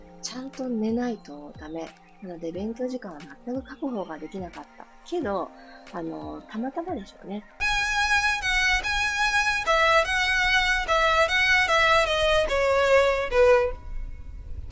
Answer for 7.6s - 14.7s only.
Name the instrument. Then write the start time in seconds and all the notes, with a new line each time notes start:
violin
7.60 G#5
8.41 F#5
8.83 G#5
9.66 E5
10.04 F#5
10.88 E5
11.28 F#5
11.68 E5
12.06 D#5
12.48 C#5
13.30 B4